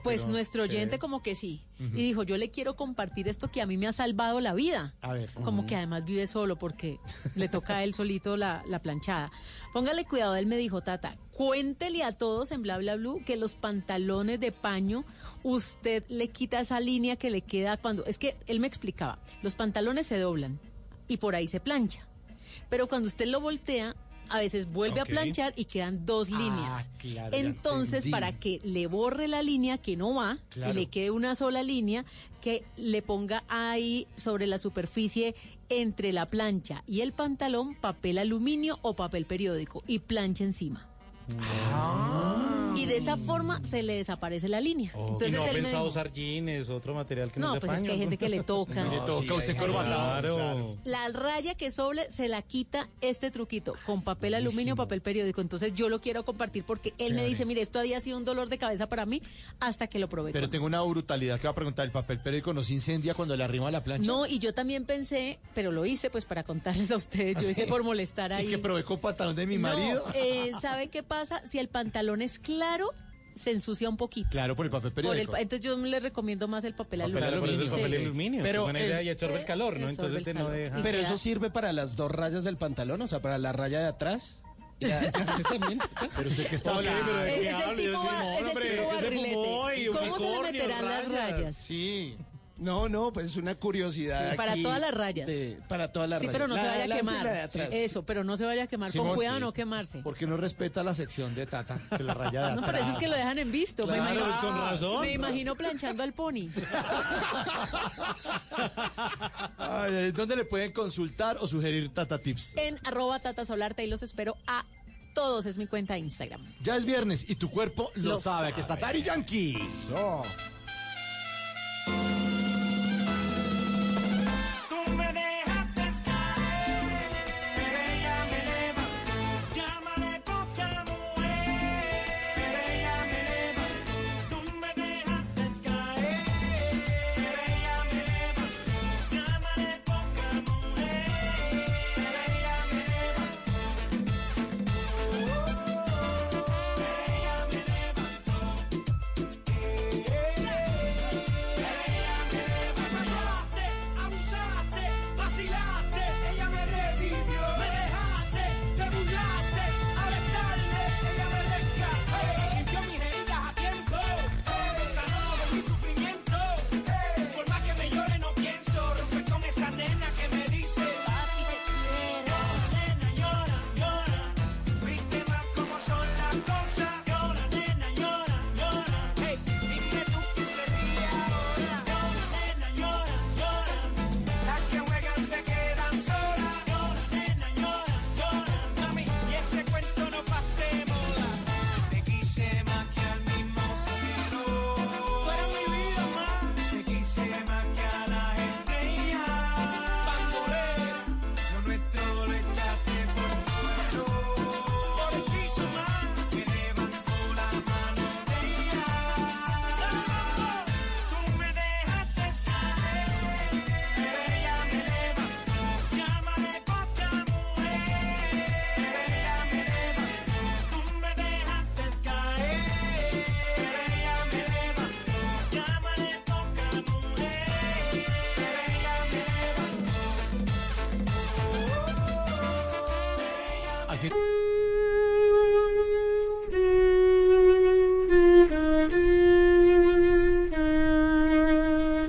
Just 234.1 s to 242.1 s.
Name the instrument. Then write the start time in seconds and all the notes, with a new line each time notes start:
viola
234.10 G#4
236.52 F#4
238.08 F4
238.49 D#4
238.90 F4
240.50 D#4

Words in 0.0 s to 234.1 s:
Pues pero- nuestro oyente como que sí. Y dijo, yo le quiero compartir esto que a mí me ha salvado la vida. A ver. Como que además vive solo porque le toca a él solito la, la planchada. Póngale cuidado, él me dijo, Tata, cuéntele a todos en bla bla blue que los pantalones de paño, usted le quita esa línea que le queda cuando. Es que él me explicaba, los pantalones se doblan y por ahí se plancha. Pero cuando usted lo voltea, a veces vuelve a planchar y quedan dos Ah, líneas. claro, ya Entonces, para que le borre la línea que no va Claro. y le quede una sola línea, que le ponga ahí sobre la superficie entre la plancha y el pantalón papel aluminio o papel periódico y plancha encima. Y de esa forma se le desaparece la línea. Oh, Entonces y no ha él me pensado usar jeans, otro material que no, No, pues es que hay gente que le toca. Sí, le No, toca, sí, usted. Claro. Claro. La raya que sobre se la quita este truquito con papel aluminio, papel periódico. Entonces yo lo quiero compartir porque él me dice, mire, esto había sido un dolor de cabeza para mí hasta que lo probé. Pero tengo una brutalidad que va a preguntar. ¿El papel periódico no se incendia cuando le arrima la plancha? No, y yo también pensé, pero lo hice pues para contarles a ustedes, ¿Ah, yo sí? hice por molestar ahí. Es que probé con pantalón de mi No, marido. eh, ¿sabe qué pasa? Si el pantalón es claro, se ensucia un poquito. Claro, por el papel Por el periódico. pa- entonces yo le recomiendo más el papel, Papel aluminio. aluminio, por eso el papel Sí. aluminio. Pero buena idea y absorbe el calor, ¿no? Entonces el te no deja. Pero eso sirve para las dos rayas del pantalón, o sea, para la raya de atrás. y la de adelante también. Pero usted que está Ok, hablando. pero ¿de Es- es el tipo mono, es el hombre, tipo barrilete. ¿Cómo se le meterán las rayas? Sí. No, no, pues es una curiosidad. Sí, para aquí todas las rayas. de- para todas las Sí, rayas. pero no La se vaya a quemar. Eso, pero no se vaya a quemar. Simón, Con cuidado sí. no quemarse. Porque no respeta la sección de Tata, que la raya de No, atrás. pero eso es que lo dejan en visto. Claro, me imagino, pues, con razón. Me imagino planchando al pony. Ay, ¿Dónde le pueden consultar o sugerir Tata Tips? En arroba Tata Solarte y los espero a todos. Es mi cuenta de Instagram. Ya es viernes y tu cuerpo lo, Lo sabe. Aquí está Tari Yankee. No. Así